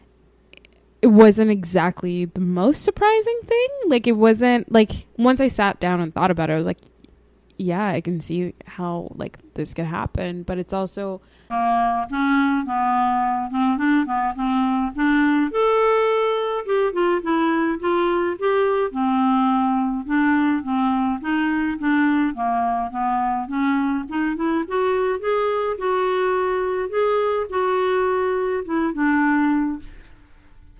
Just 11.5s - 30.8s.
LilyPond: \new Staff \with { instrumentName = "clarinet" } { \time 4/4 \tempo 4 = 105 ais4 cis'4 b4. c'8 | d'8 b8 c'4 d'4 a'4~ | a'4 g'8 f'8 e'4 f'4 | g'4 c'2 d'4 |
c'4 dis'4 d'4 ais4 | b4 cis'4 dis'8 e'8 fis'4 | gis'4 fis'2 gis'4 | fis'2 e'8 d'4. | }